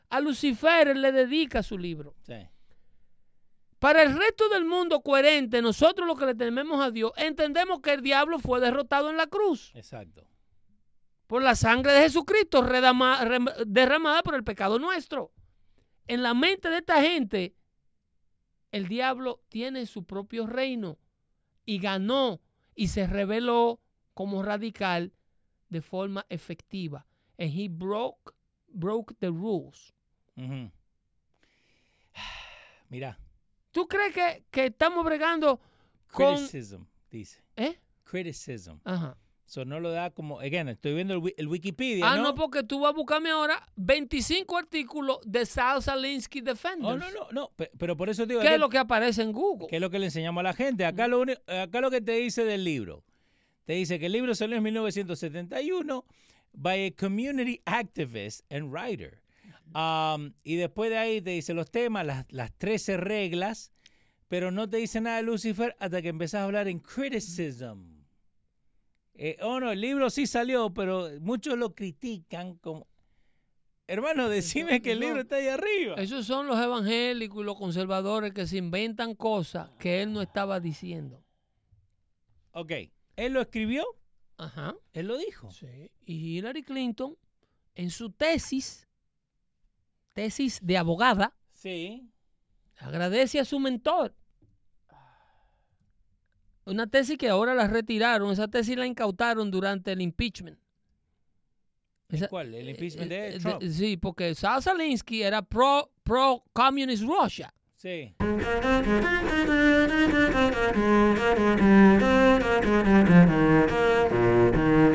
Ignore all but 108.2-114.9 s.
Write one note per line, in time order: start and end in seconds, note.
108.20 108.39 G#3
108.42 108.62 A#3
108.62 108.84 C4
108.84 109.02 G#3
109.02 109.23 F4
109.29 109.47 D#4
109.47 109.89 D4
109.89 110.10 D#4
110.11 110.32 D4
110.32 110.52 C4
110.52 110.74 A#3
110.74 111.16 G#3
111.17 111.36 A#3
111.36 111.57 G#3
111.60 112.00 G3
112.00 112.41 C4
112.41 112.62 A#3
112.64 112.85 G#3
112.85 113.06 G3
113.07 113.27 F3
113.27 113.68 D#3
113.68 114.11 A#3
114.11 114.53 A#2
114.55 114.94 D#3